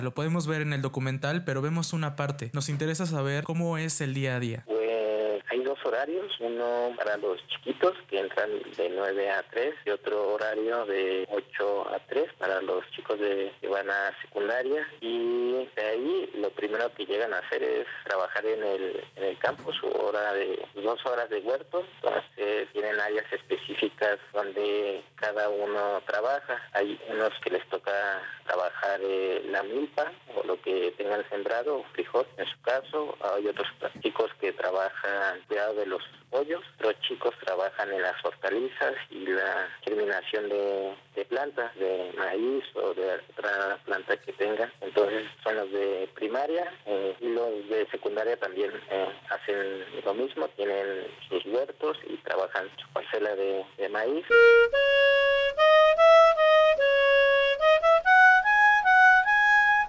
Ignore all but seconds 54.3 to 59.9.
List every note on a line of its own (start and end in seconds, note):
54.30 54.69 A#4
54.72 55.55 C#5
55.56 55.96 D#5
55.96 56.35 E5
56.35 56.77 D#5
56.77 57.59 C#5
57.59 57.80 D#5
57.81 58.01 E5
58.04 58.43 F#5
58.43 58.83 G#5
58.83 59.24 F#5
59.24 59.86 G#5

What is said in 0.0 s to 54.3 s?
Lo podemos ver en el documental, pero vemos una parte. Nos interesa saber cómo es el día a día. Horarios, uno para los chiquitos que entran de 9 a 3 y otro horario de 8 a 3 para los chicos de, que van a secundaria. Y de ahí lo primero que llegan a hacer es trabajar en el, en el campo, su hora de dos horas de huerto, entonces tienen áreas específicas donde cada uno trabaja, hay unos que les toca trabajar eh, la milpa o lo que tengan sembrado, frijol en su caso, hay otros chicos que trabajan cuidado de los pollos, los chicos trabajan en las hortalizas y la germinación de, plantas, de maíz o de otra planta que tengan. Entonces son los de primaria eh, y los de secundaria también eh, hacen lo mismo, tienen sus huertos y trabajan su parcela de, maíz.